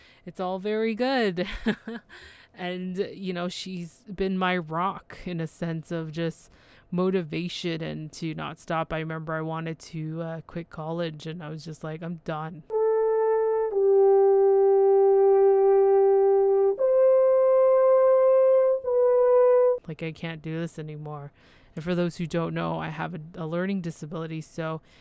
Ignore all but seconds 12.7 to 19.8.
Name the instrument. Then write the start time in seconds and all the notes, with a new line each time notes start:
horn
12.70 A4
13.71 G4
16.78 C5
18.83 B4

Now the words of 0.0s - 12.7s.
it's all very good. And you know she's been my rock in a sense of just motivation and to not stop. I remember i wanted to uh, quit college and i was just like i'm done